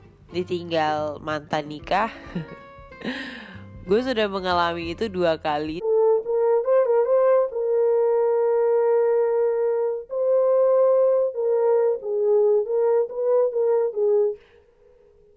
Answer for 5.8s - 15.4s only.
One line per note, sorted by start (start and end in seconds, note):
5.80 6.23 A4
6.25 6.64 A#4
6.64 6.85 C5
6.85 7.05 A#4
7.05 7.48 C5
7.51 10.08 A#4
10.09 11.34 C5
11.34 11.98 A#4
12.01 12.65 G#4
12.65 13.08 A#4
13.09 13.52 B4
13.52 13.93 A#4
13.93 14.36 G#4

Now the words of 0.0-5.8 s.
ditinggal mantan nikah gue sudah mengalami itu dua kali